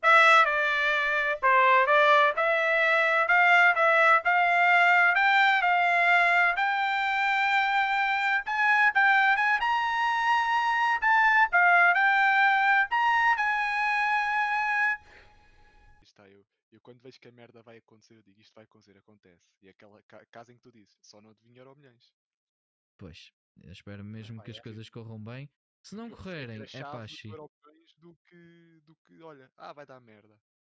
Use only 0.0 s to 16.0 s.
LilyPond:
\new Staff \with { instrumentName = "trumpet" } { \time 4/4 \tempo 4 = 128 e''4 d''2 c''4 | d''4 e''2 f''4 | e''4 f''2 g''4 | f''2 g''2~ |
g''2 gis''4 g''4 | gis''8 ais''2. a''8~ | a''8 f''4 g''2 ais''8~ | ais''8 gis''2.~ gis''8 | }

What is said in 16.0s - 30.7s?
está, eu, eu quando vejo que a merda vai acontecer, eu digo isto vai acontecer, acontece. E aquela ca- casa em que tu dizes, só não adivinha Euro Milhões. Pois, eu espero mesmo pá, que as é. coisas corram bem. Se não correrem, ter é pá, do que, do que, olha, ah, vai dar merda.